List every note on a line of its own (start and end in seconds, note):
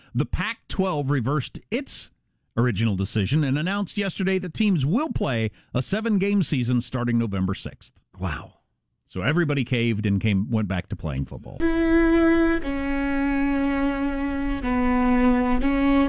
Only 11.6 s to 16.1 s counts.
11.60 12.60 E4
12.63 14.62 C#4
14.62 15.61 B3
15.61 16.09 C#4